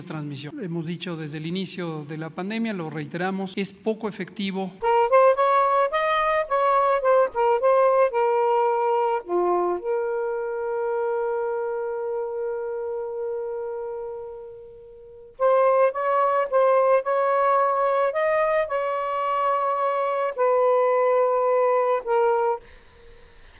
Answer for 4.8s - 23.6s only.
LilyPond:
\new Staff \with { instrumentName = "saxophone" } { \time 4/4 \tempo 4 = 108 ais'8 c''8 cis''4 dis''4 cis''4 | c''8 ais'8 c''4 ais'2 | f'4 ais'2.~ | ais'1~ |
ais'2. c''4 | cis''4 c''4 cis''2 | dis''4 cis''2. | b'2. ais'4 | }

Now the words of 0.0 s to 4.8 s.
transmisión. Hemos dicho desde el inicio de la pandemia, lo reiteramos, es poco efectivo